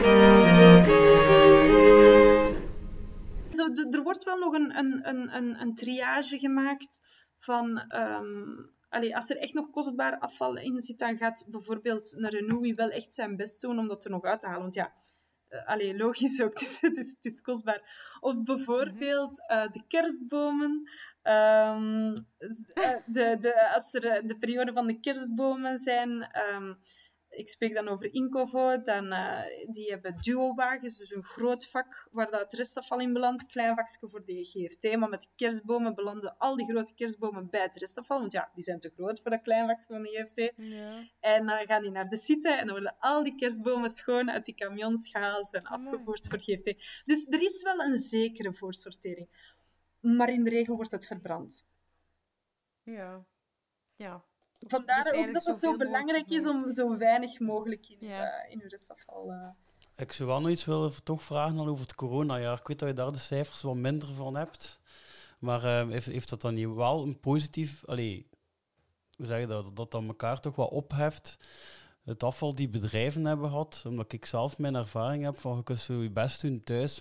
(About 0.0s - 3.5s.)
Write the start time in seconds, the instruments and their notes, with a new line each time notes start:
0.00 cello G3, viola A#3, violin A#4 D#5
0.43 cello F3
0.85 cello D#3, viola D#4, violin G#4 C#5
1.27 violin G4
1.66 cello G#3, violin G#4 C5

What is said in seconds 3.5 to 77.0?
Zo, er wordt wel nog een, een, een, een, een triage gemaakt van. ehm, allee, als er echt nog kostbaar afval in zit, dan gaat bijvoorbeeld een Renault wel echt zijn best doen om dat er nog uit te halen. Want ja, eh, allee, logisch ook, het is, het is, het is kostbaar. Of bijvoorbeeld eh, de kerstbomen. Ehm, eh, de, de, als er de periode van de kerstbomen zijn. ehm, ik spreek dan over Incovo, dan, eh, die hebben duowagens, dus een groot vak waar dat het restafval in belandt, klein vakje voor de GFT, maar met de kerstbomen belanden al die grote kerstbomen bij het restafval, want ja, die zijn te groot voor dat klein vakje van de GFT. Ja. En dan gaan die naar de site en dan worden al die kerstbomen schoon uit die camions gehaald en afgevoerd voor GFT. Dus er is wel een zekere voorsortering. Maar in de regel wordt het verbrand. Ja. Ja. Vandaar Dus ook dat het zo belangrijk is om zo weinig mogelijk in, Ja. eh, in uw restafval... eh, Ik zou wel nog iets willen toch vragen dan over het coronajaar. Ik weet dat je daar de cijfers wat minder van hebt. Maar eh, heeft, heeft dat dan niet wel een positief... Allee, hoe zeg je dat? Dat dat elkaar toch wat opheft. Het afval die bedrijven hebben gehad. Omdat ik zelf mijn ervaring heb van je kunt zo je best doen thuis.